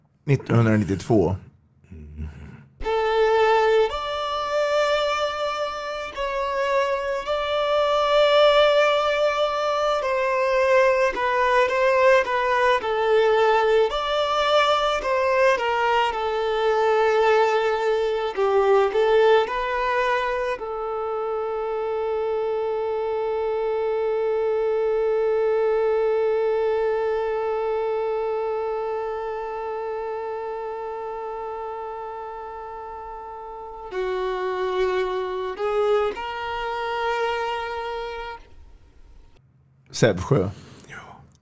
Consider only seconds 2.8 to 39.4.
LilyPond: \new Staff \with { instrumentName = "violin" } { \time 4/4 \tempo 4 = 54 a'4 d''2 cis''4 | d''2~ d''8 c''4 b'8 | c''8 b'8 a'4 d''4 c''8 ais'8 | a'2 g'8 a'8 b'4 |
a'1~ | a'1~ | a'1 | fis'4. gis'8 ais'2 | }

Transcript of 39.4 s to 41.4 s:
Sävsjö. Ja.